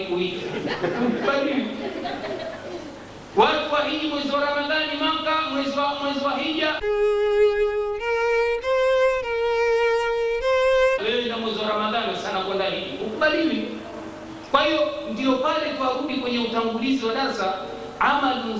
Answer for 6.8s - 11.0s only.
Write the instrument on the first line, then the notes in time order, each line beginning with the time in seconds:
violin
6.81 G#4
7.99 A#4
8.62 C5
9.22 A#4
10.40 C5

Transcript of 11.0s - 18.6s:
wewe na mwezi wa Ramadhani sana kwenda hiji, ukubaliwi. Kwa hiyo ndio pale twarudi kwenye utangulizi wa darsa, amalun